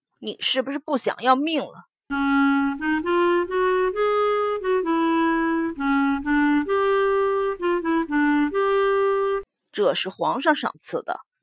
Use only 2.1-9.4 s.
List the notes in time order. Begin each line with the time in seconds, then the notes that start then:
2.10 C#4
2.78 D#4
3.03 F4
3.47 F#4
3.92 G#4
4.60 F#4
4.83 E4
5.75 C#4
6.22 D4
6.65 G4
7.59 F4
7.81 E4
8.08 D4
8.51 G4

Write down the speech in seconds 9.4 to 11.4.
这是皇上赏赐的，